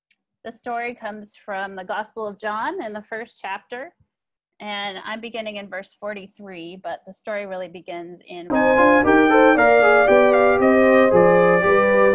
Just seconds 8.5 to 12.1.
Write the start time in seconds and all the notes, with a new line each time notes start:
8.50 C4 D#4 C5 G#5
8.76 D4 F4
9.04 D#4 G4 A#4 G5
9.29 A4 C5
9.54 A#3 A#4 D5 F5
9.82 G#4
10.06 B3 G4 G5
10.32 F5
10.59 C4 C5 D#5
11.10 F3 G#4 D5
11.61 G3 G4 B4